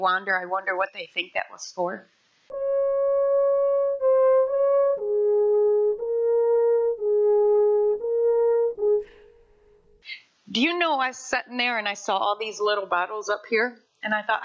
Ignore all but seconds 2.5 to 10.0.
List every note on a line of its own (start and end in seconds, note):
2.50 4.00 C#5
4.00 4.47 C5
4.47 4.97 C#5
4.97 5.97 G#4
5.98 6.98 A#4
6.98 7.98 G#4
8.00 8.75 A#4
8.77 9.02 G#4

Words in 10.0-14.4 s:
Do you know I was sitting there and I saw all these little bottles up here? And I thought,